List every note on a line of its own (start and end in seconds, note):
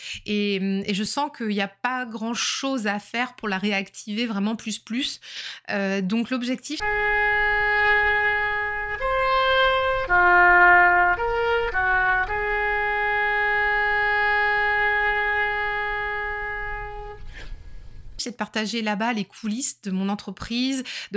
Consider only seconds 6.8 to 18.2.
6.80 8.98 G#4
9.00 10.08 C5
10.08 11.17 F4
11.17 11.71 A#4
11.72 12.27 F#4
12.27 17.18 G#4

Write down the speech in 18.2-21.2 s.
c'est de partager là-bas les coulisses de mon entreprise, de